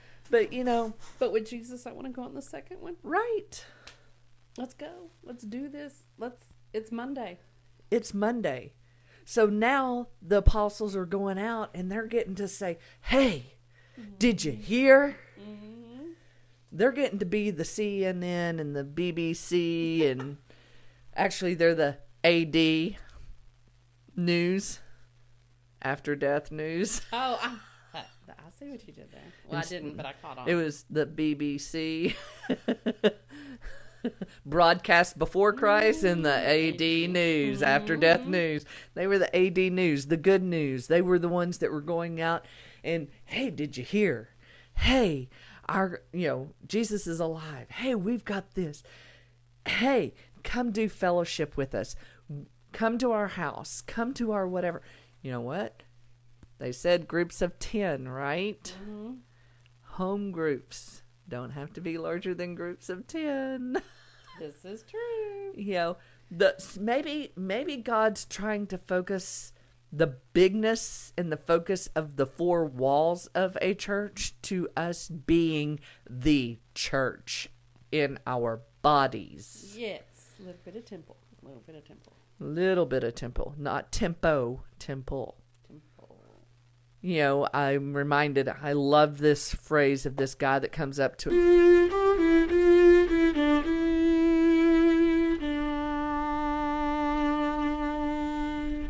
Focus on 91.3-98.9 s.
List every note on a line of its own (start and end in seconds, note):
91.30 91.88 F4
91.91 92.17 G4
92.17 92.47 E4
92.49 93.08 F4
93.08 93.34 E4
93.34 93.63 D4
93.64 95.39 E4
95.39 98.89 D4